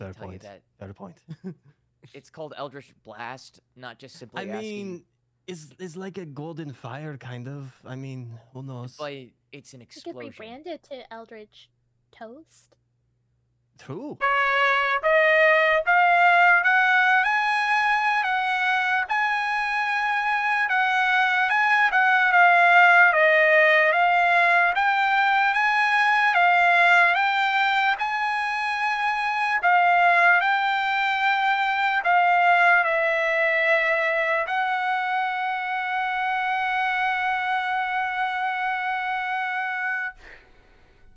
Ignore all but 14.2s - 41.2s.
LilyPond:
\new Staff \with { instrumentName = "trumpet" } { \time 4/4 \tempo 4 = 74 cis''4 dis''4 f''4 fis''8. gis''16~ | gis''4 fis''4 gis''2 | fis''4 gis''8 fis''8 f''4 dis''4 | f''4 g''4 gis''4 f''4 |
g''4 gis''2 f''4 | g''2 f''4 e''4~ | e''4 fis''2.~ | fis''1 | }